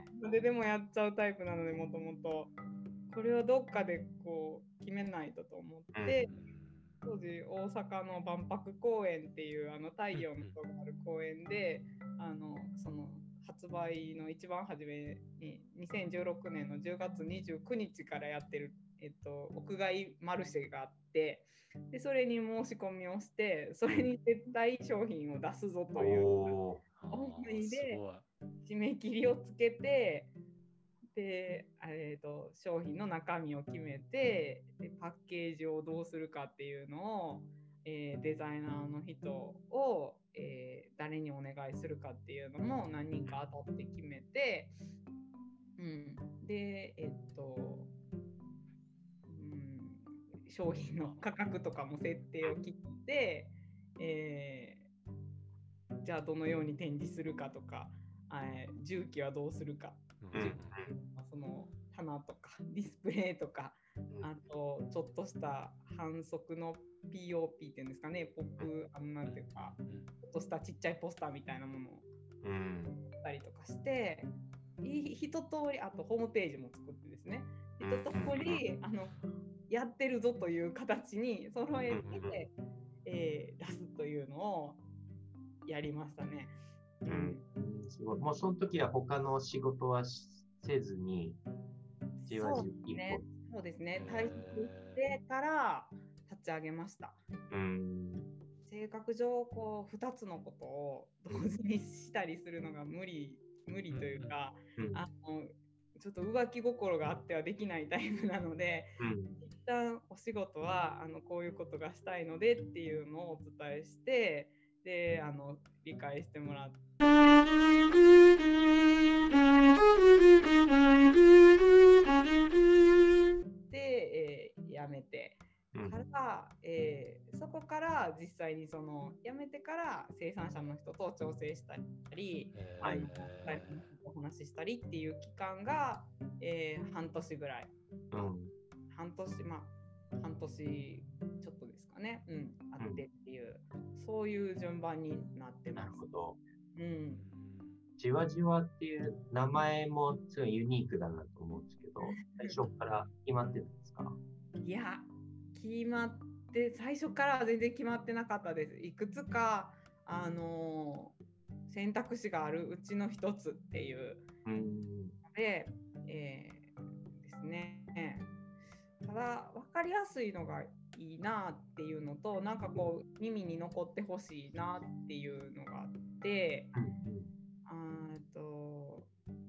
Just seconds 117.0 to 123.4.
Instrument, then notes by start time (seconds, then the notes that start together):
viola
117.00 D4
117.45 D#4
117.92 F4
118.38 D#4
119.31 C#4
119.76 G#4
119.97 F#4
120.18 F4
120.45 D#4
120.67 C#4
121.13 F4
121.58 F#4
122.05 C#4
122.25 D#4
122.52 F4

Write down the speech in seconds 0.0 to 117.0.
どれでもやっちゃうタイプなのでもともと。これをどっかでこう決めないとと思って、当時大阪の万博公園っていうあの太陽の塔がある公園で、あのその 発売の一番初めに2016年の10月29日からやってる、えっと、屋外マルシェがあって でそれに申し込みをしてそれに絶対商品を出すぞという思いで。締め切りをつけてで、えー、と商品の中身を決めてでパッケージをどうするかっていうのを、えーデザイナーの人を、えー誰にお願いするかっていうのも何人か当たって決めて、うん、でえっ、と、うん、商品の価格とかも設定を切って、えーじゃあどのように展示するかとか、えー重機はどうするか、まあその棚とか ディスプレイとかうん。あとちょっとした反則の POP っていうんですかねポップあのなんていうかうん。ちょっとしたちっちゃいポスターみたいなものをうん。やったりとかしてい一通りあとホームページも作ってですね。一通りあのやってるぞという形に揃えて、えー出すというのをやりましたね。うんうんすごいもうその時は他の仕事はしせずに、じわじわ一そうですね。歩。そうですね。へー。退職してから立ち上げました。うん。性格上こう2つのことを同時にしたりするのが無理無理というか、うん。あのちょっと浮気心があってはできないタイプなのでうん。一旦お仕事はあのこういうことがしたいのでっていうのをお伝えしてであの理解してもらっ